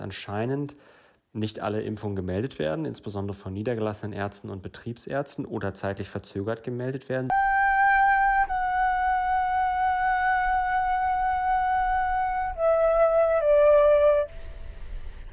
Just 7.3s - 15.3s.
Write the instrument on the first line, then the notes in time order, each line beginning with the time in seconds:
flute
7.30 G5
8.47 F#5
12.55 E5
13.40 D5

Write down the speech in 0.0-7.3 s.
anscheinend nicht alle Impfungen gemeldet werden, insbesondere von niedergelassenen Ärzten und Betriebsärzten oder zeitlich verzögert gemeldet werden,